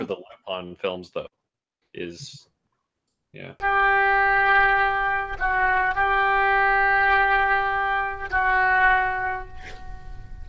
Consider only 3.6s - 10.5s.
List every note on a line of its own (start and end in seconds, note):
3.60 5.36 G4
5.39 5.94 F#4
5.94 8.30 G4
8.30 9.48 F#4